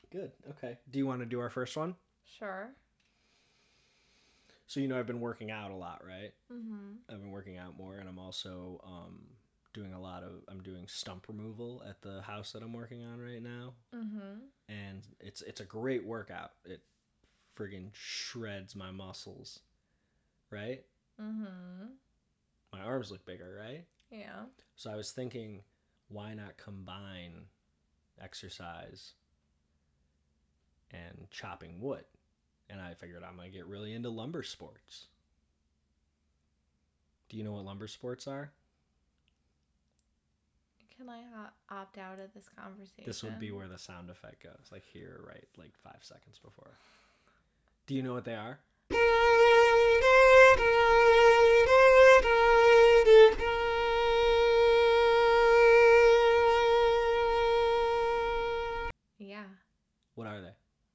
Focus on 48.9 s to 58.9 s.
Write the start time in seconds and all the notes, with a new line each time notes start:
48.92 A#4
50.01 C5
50.57 A#4
51.66 C5
52.22 A#4
53.04 A4
53.39 A#4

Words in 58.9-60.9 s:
Yeah. What are they?